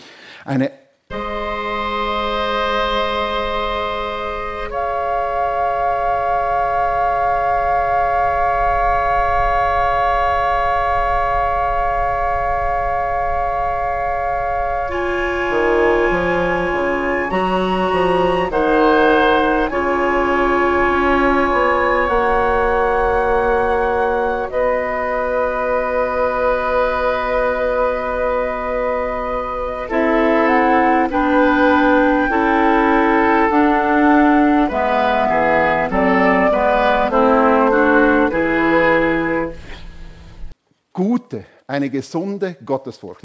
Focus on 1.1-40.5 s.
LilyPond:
<<
  \new Staff \with { instrumentName = "flute" } { \time 4/4 \tempo 4 = 50 dis''2. f''4~ | f''1~ | f''2.~ f''8 gis''8~ | gis''4. ais''4 fis''4 gis''8~ |
gis''4. fis''2 dis''8~ | dis''1 | e''8 fis''8 g''2 fis''4 | e''4 d''4 c''4 b'4 | }
  \new Staff \with { instrumentName = "oboe" } { \time 4/4 c''2. cis''4~ | cis''1~ | cis''1~ | cis''2~ cis''8 c''4 cis''8~ |
cis''2.~ cis''8 b'8~ | b'1 | a'4 b'4 a'2 | b'8 gis'8 a'8 b'8 e'8 fis'8 gis'4 | }
  \new Staff \with { instrumentName = "clarinet" } { \time 4/4 gis'1~ | gis'1~ | gis'2.~ gis'8 f'8~ | f'4. fis'4 dis'4 f'8~ |
f'4. fis'2~ fis'8~ | fis'1 | e'4 d'4 e'4 d'4 | b4 c'8 b8 c'8 d'8 e'4 | }
  \new Staff \with { instrumentName = "bassoon" } { \time 4/4 gis2. cis4~ | cis1~ | cis1 | dis8 f8 cis8 fis8 f8 dis4 cis8~ |
cis8 cis'8 b8 ais2 b8~ | b1 | c'4 b4 cis'4 d'4 | gis8 e8 fis8 gis8 a4 e4 | }
>>